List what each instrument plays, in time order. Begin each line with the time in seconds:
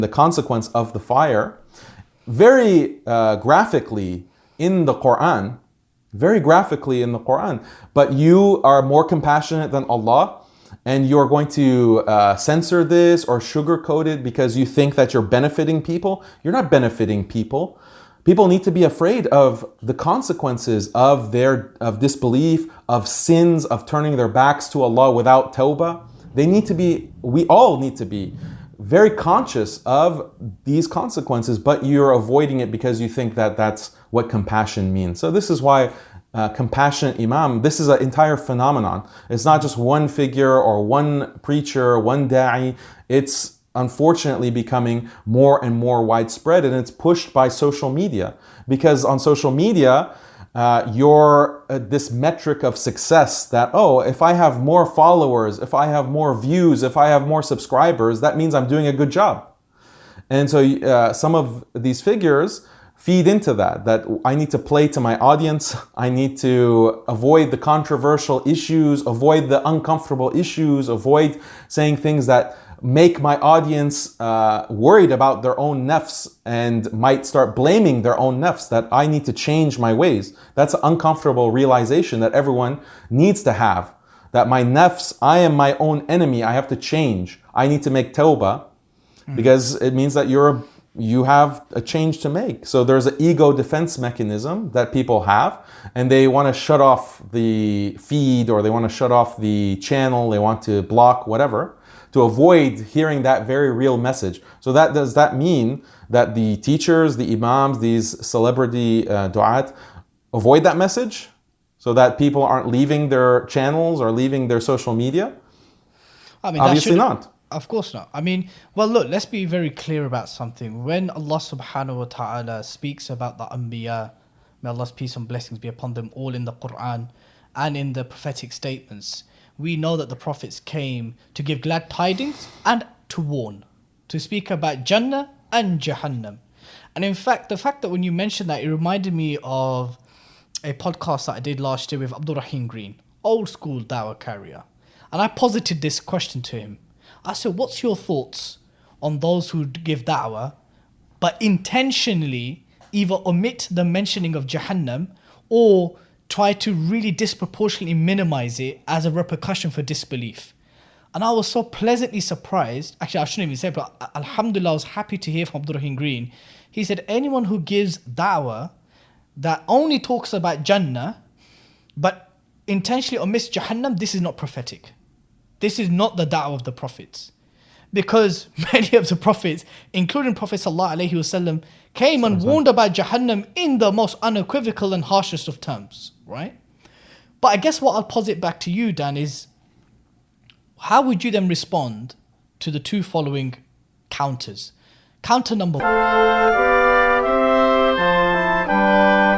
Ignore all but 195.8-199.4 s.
195.80 bassoon A3, trombone A4, oboe C5, clarinet F5
196.51 bassoon B3, trombone G4, oboe D5
197.21 bassoon C4, oboe C5, clarinet E5
197.96 bassoon F3, trombone F4, clarinet A5
198.33 trombone E4
198.66 bassoon G3, trombone D4, oboe B4, clarinet G5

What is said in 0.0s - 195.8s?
the consequence of the fire very uh, graphically in the Quran, very graphically in the Quran. But you are more compassionate than Allah, and you're going to uh, censor this or sugarcoat it because you think that you're benefiting people. You're not benefiting people. People need to be afraid of the consequences of their of disbelief, of sins, of turning their backs to Allah without tawbah. They need to be, we all need to be very conscious of these consequences, but you're avoiding it because you think that that's what compassion means. So this is why uh, compassionate imam, this is an entire phenomenon. It's not just one figure or one preacher, one da'i. It's unfortunately becoming more and more widespread and it's pushed by social media because on social media, uh, your uh, this metric of success that oh if i have more followers if i have more views if i have more subscribers that means i'm doing a good job and so uh, some of these figures feed into that that i need to play to my audience i need to avoid the controversial issues avoid the uncomfortable issues avoid saying things that make my audience uh, worried about their own nafs and might start blaming their own nafs that I need to change my ways. That's an uncomfortable realization that everyone needs to have. That my nafs, I am my own enemy. I have to change. I need to make tawbah because it means that you're you have a change to make. So there's an ego defense mechanism that people have, and they want to shut off the feed or they want to shut off the channel, they want to block whatever to avoid hearing that very real message. So that does that mean that the teachers, the imams, these celebrity uh, du'at avoid that message so that people aren't leaving their channels or leaving their social media? I mean, Obviously not. Of course not. I mean, well, look, let's be very clear about something. When Allah subhanahu wa ta'ala speaks about the Anbiya, may Allah's peace and blessings be upon them all in the Quran and in the prophetic statements, we know that the prophets came to give glad tidings and to warn, to speak about Jannah and Jahannam. And in fact, the fact that when you mentioned that, it reminded me of a podcast that I did last year with Abdul Rahim Green, old school dawah carrier. And I posited this question to him. I said, What's your thoughts on those who give da'wah but intentionally either omit the mentioning of Jahannam or try to really disproportionately minimize it as a repercussion for disbelief. And I was so pleasantly surprised. Actually, I shouldn't even say, but Alhamdulillah, I was happy to hear from Abdul Rahim Green. He said, anyone who gives da'wah that only talks about Jannah, but intentionally omits Jahannam, this is not prophetic. This is not the da'wah of the prophets. Because many of the prophets, including Prophet Wasallam, came and warned about Jahannam in the most unequivocal and harshest of terms right? But I guess what I'll posit back to you, Dan, is how would you then respond to the two following counters? Counter number